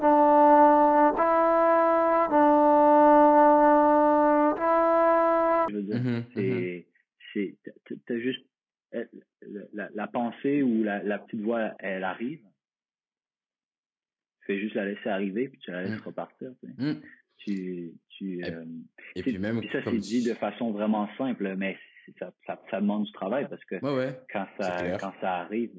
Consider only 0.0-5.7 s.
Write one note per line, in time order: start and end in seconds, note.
0.00 1.13 D4
1.17 2.30 E4
2.30 4.56 D4
4.56 5.68 E4